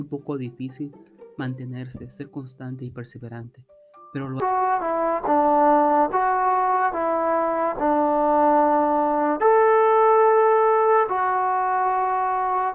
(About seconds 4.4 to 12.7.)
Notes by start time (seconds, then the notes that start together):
4.40 F#4
4.80 E4
5.26 D4
6.12 F#4
6.92 E4
7.79 D4
9.40 A4
11.08 F#4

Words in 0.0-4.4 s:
un poco difícil mantenerse, ser constante y perseverante, pero lo